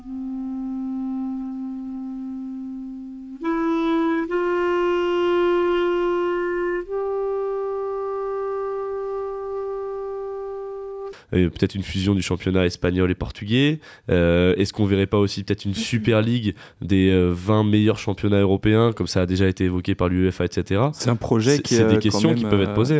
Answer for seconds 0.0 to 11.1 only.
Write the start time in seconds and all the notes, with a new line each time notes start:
0.00 C4
3.41 E4
4.27 F4
6.83 G4